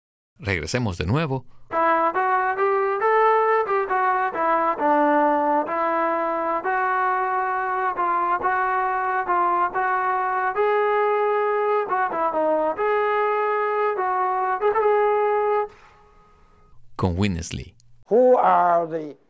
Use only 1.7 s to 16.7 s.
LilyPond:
\new Staff \with { instrumentName = "trombone" } { \time 4/4 \tempo 4 = 137 e'4 fis'4 g'4 a'4~ | a'8 g'8 fis'4 e'4 d'4~ | d'4 e'2~ e'16 fis'8.~ | fis'2~ fis'16 f'4 fis'8.~ |
fis'4~ fis'16 f'4 fis'4.~ fis'16~ | fis'16 gis'2. fis'8 e'16~ | e'16 dis'4 gis'2~ gis'8. | fis'4. gis'16 a'16 gis'2 | }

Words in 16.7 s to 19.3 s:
con Winnesley.